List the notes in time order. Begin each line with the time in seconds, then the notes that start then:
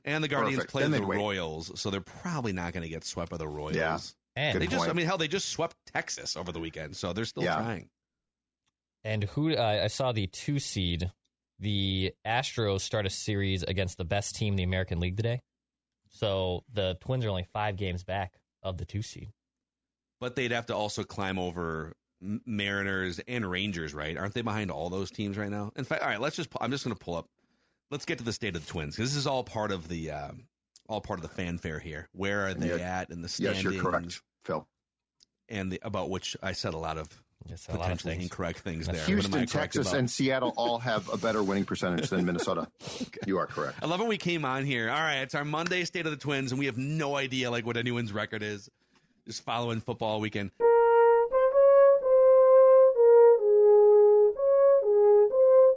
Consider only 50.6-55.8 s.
50.60 A#4
51.31 C5
51.51 C#5
52.01 C5
52.95 A#4
53.38 G#4
54.35 C#5
54.82 G#4
55.30 C5